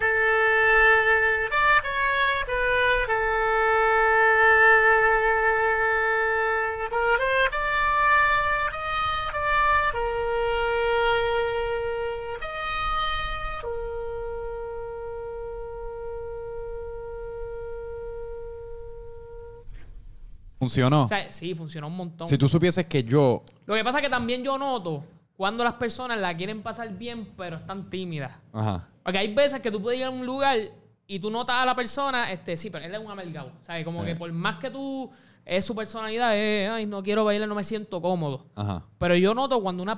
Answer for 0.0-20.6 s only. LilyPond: \new Staff \with { instrumentName = "oboe" } { \time 4/4 \tempo 4 = 98 a'2~ a'8 d''8 cis''4 | b'4 a'2.~ | a'2.~ a'16 ais'8 c''16~ | c''16 d''2 dis''4 d''8.~ |
d''16 ais'2.~ ais'8.~ | ais'16 dis''2 ais'4.~ ais'16~ | ais'1~ | ais'1 | }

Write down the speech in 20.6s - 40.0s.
funcionó? O sea, sí, funcionó un montón. Si tú supieses que yo, Lo que pasa es que también yo noto cuando las personas la quieren pasar bien, pero están tímidas. ajá, Porque hay veces que tú puedes ir a un lugar y tú notas a la persona, este, sí, pero él es un amargado. ¿Sabes? Como Eh. que por más que tú, es su personalidad, es, ay, no quiero bailar, no me siento cómodo. ajá. Pero yo noto cuando una